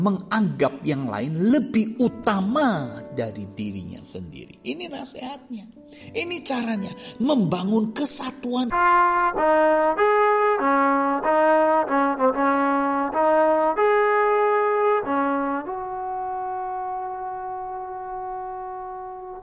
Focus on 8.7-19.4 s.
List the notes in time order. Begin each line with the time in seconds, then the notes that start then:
8.71 F4
9.37 D#4
9.96 G#4
10.59 C#4
11.23 D#4
11.87 C#4
12.17 C4
12.33 C#4
13.13 D#4
13.76 G#4
15.05 C#4
15.65 F#4